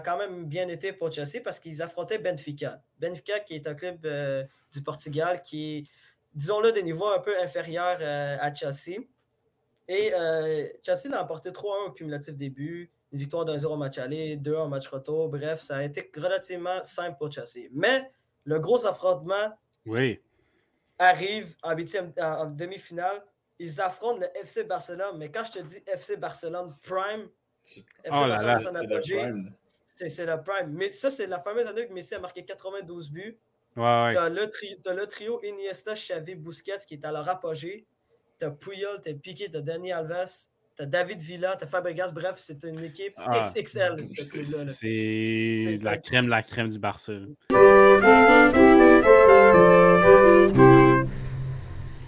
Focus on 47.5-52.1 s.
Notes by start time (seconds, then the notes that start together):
47.50 G3 G4 B4 D5
48.01 A3 C4 A4 F5
48.27 B3 D4
48.52 C4 E4 G4 E5
48.77 B3 D5
49.02 A3 A4 C5 E5
49.26 G3 F5
49.53 F3 D5
50.00 G3 G4 B4
50.24 F4
50.53 C3 E4 G4 C5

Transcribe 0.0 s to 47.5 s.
quand même bien été pour Chelsea parce qu'ils affrontaient Benfica. Benfica, qui est un club euh, du Portugal qui est, disons-le, des niveaux un peu inférieurs euh, à Chelsea. Et euh, Chelsea l'a emporté 3-1 au cumulatif début, une victoire d'un 0 au match aller, 2 en match retour. Bref, ça a été relativement simple pour Chelsea. Mais le gros affrontement oui. arrive en, en demi-finale ils affrontent le FC Barcelone. Mais quand je te dis FC Barcelone Prime, Oh c'est le Prime. C'est le Prime. Mais ça, c'est la fameuse année que Messi a marqué 92 buts. Ouais, ouais. Tu as, le trio Iniesta, Xavi, Busquets qui est à leur apogée. Tu as Puyol, tu as Piqué, tu as Dani Alves, tu as David Villa, tu as Fabregas. Bref, c'est une équipe ah, XXL. C'est la crème, la crème du Barcelone.